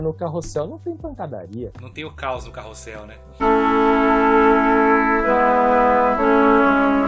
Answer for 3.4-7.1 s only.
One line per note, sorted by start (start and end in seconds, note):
3.40 5.25 A3
3.40 5.24 C#4
3.40 7.08 E4
3.40 5.23 A4
5.23 6.16 G#3
5.23 6.17 B3
5.23 6.16 B4
6.16 6.62 A3
6.16 7.08 C#4
6.16 7.08 C#5
6.65 7.08 G#3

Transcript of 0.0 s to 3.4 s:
No carrossel não tem pancadaria. Não tem o caos no carrossel, né?